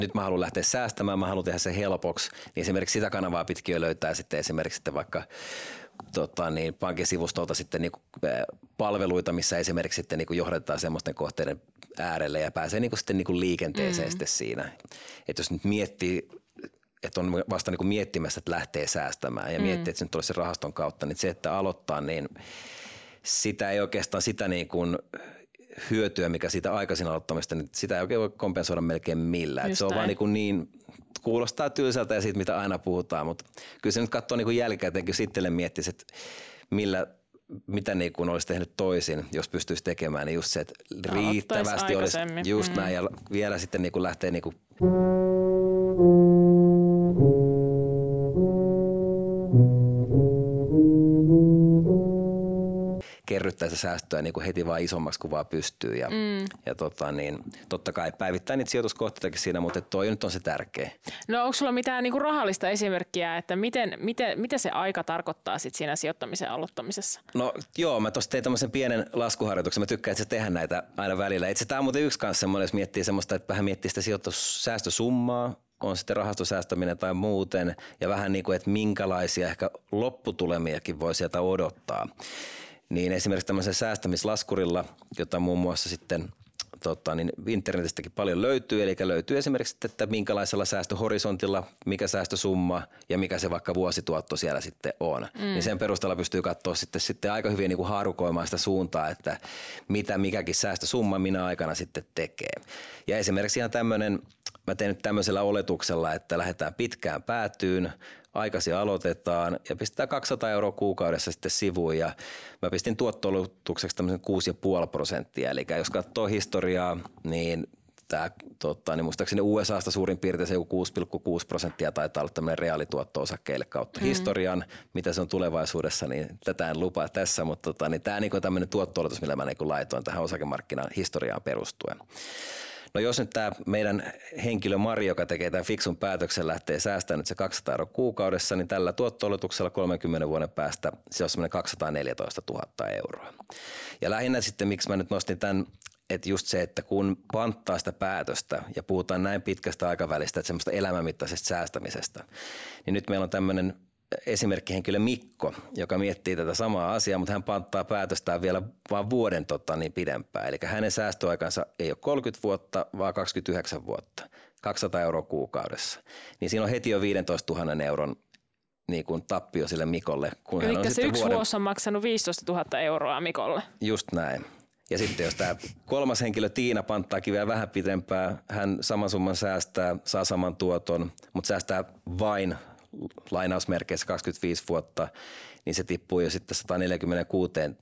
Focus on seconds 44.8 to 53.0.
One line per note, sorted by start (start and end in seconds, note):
44.81 45.97 F#3
45.97 47.14 F3
47.19 48.35 C#3
48.35 49.52 F#3
49.52 50.10 B2
50.13 50.69 C#3
50.69 51.26 D#3
51.26 51.85 E3
51.86 53.01 F#3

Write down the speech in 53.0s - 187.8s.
kerryttää sitä säästöä niin kuin heti vaan isommaksi kuin vaan pystyy. Ja, mm. ja tota, niin, totta kai päivittää niitä sijoituskohteitakin siinä, mutta toi nyt on se tärkeä. No onko sulla mitään niinku rahallista esimerkkiä, että miten, miten, mitä se aika tarkoittaa sit siinä sijoittamisen aloittamisessa? No joo, mä tuossa tein tämmöisen pienen laskuharjoituksen. Mä tykkään itse tehdä näitä aina välillä. Itse tämä on muuten yksi kanssa semmoinen, jos miettii semmoista, että vähän miettii sitä sijoitussäästösummaa, on sitten rahastosäästäminen tai muuten, ja vähän niin kuin, että minkälaisia ehkä lopputulemiakin voi sieltä odottaa. Niin esimerkiksi tämmöisen säästämislaskurilla, jota muun muassa sitten tota, niin internetistäkin paljon löytyy, eli löytyy esimerkiksi, että minkälaisella säästöhorisontilla, mikä säästösumma ja mikä se vaikka vuosituotto siellä sitten on. Mm. Niin sen perusteella pystyy katsoa sitten, sitten aika hyvin niin kuin haarukoimaan sitä suuntaa, että mitä mikäkin säästösumma minä aikana sitten tekee. Ja esimerkiksi ihan tämmöinen, mä teen nyt tämmöisellä oletuksella, että lähdetään pitkään päätyyn, aikaisin aloitetaan ja pistetään 200 euroa kuukaudessa sitten sivuun ja mä pistin tuotto-oletukseksi tämmöisen 6,5 prosenttia. Eli jos katsoo historiaa, niin tämä, tota, niin muistaakseni USAsta suurin piirtein se joku 6,6 prosenttia taitaa olla tämmöinen reaalituotto osakkeille kautta mm. historian. Mitä se on tulevaisuudessa, niin tätä en lupaa tässä, mutta tota, niin tämä niin on tämmöinen tuotto millä mä niin laitoin tähän osakemarkkinan historiaan perustuen. No jos nyt tämä meidän henkilö Mari, joka tekee tämän fiksun päätöksen, lähtee säästämään nyt se 200 euroa kuukaudessa, niin tällä tuotto 30 vuoden päästä se on semmoinen 214 000 euroa. Ja lähinnä sitten, miksi mä nyt nostin tämän että just se, että kun panttaa sitä päätöstä ja puhutaan näin pitkästä aikavälistä, että semmoista elämänmittaisesta säästämisestä, niin nyt meillä on tämmöinen esimerkkihenkilö Mikko, joka miettii tätä samaa asiaa, mutta hän panttaa päätöstään vielä vain vuoden tota, niin pidempään. Eli hänen säästöaikansa ei ole 30 vuotta, vaan 29 vuotta, 200 euroa kuukaudessa. Niin siinä on heti jo 15 000 euron niin kuin tappio sille Mikolle. Kun hän on Eli se yksi vuoden... vuosi on maksanut 15 000 euroa Mikolle. Just näin. Ja sitten jos tämä kolmas henkilö Tiina panttaakin vielä vähän pidempään, hän saman summan säästää, saa saman tuoton, mutta säästää vain lainausmerkeissä 25 vuotta, niin se tippuu jo sitten 146